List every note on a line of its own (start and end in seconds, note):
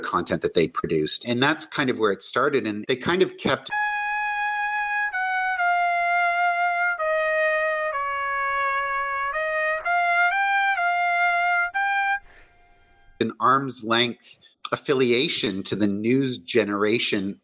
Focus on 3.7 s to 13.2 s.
3.70 5.12 G#5
5.12 5.57 F#5
5.57 6.98 F5
6.98 7.92 D#5
7.92 9.32 C#5
9.32 9.80 D#5
9.84 10.31 F5
10.31 10.76 G5
10.76 11.70 F5
11.73 12.20 G5